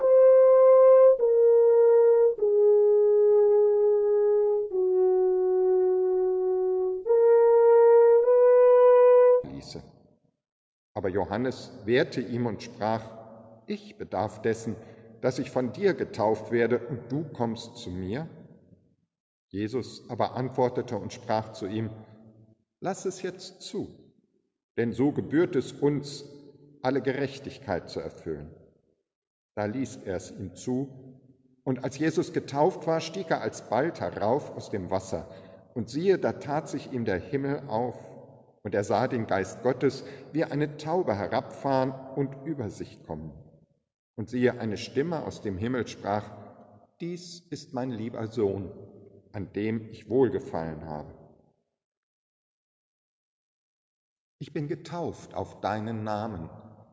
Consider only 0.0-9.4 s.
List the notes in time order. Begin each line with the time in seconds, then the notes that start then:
0.00 C5
1.19 A#4
2.38 G#4
4.70 F#4
7.05 A#4
8.22 B4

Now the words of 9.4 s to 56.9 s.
ließe. Aber Johannes wehrte ihm und sprach, ich bedarf dessen, dass ich von dir getauft werde und du kommst zu mir? Jesus aber antwortete und sprach zu ihm, Lass es jetzt zu, denn so gebührt es uns, alle Gerechtigkeit zu erfüllen. Da ließ er es ihm zu, und als Jesus getauft war, stieg er alsbald herauf aus dem Wasser, und siehe, da tat sich ihm der Himmel auf, und er sah den Geist Gottes wie eine Taube herabfahren und über sich kommen. Und siehe, eine Stimme aus dem Himmel sprach, Dies ist mein lieber Sohn, an dem ich wohlgefallen habe. Ich bin getauft auf deinen Namen.